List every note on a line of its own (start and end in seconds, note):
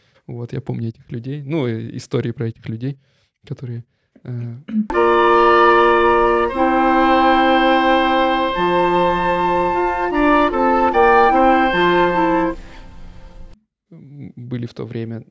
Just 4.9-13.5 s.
4.90 6.51 A#3
4.90 6.50 F4
4.90 6.48 D5
4.90 6.54 A#5
6.48 8.51 C4
6.48 10.08 C5
6.48 8.53 G5
6.54 8.52 E4
8.52 9.72 F3
8.52 11.28 F4
8.52 10.10 A5
9.72 10.11 F4
10.10 10.51 D4
10.10 10.51 D5
10.10 10.50 A#5
10.51 10.92 C4
10.51 10.91 A4
10.51 10.93 A5
10.92 11.31 A#3
10.92 11.32 D5
10.92 11.72 G5
11.28 11.71 C4
11.28 11.68 E4
11.28 12.54 C5
11.72 12.52 F3
11.72 12.12 F4
11.72 12.52 A5
12.13 12.53 E4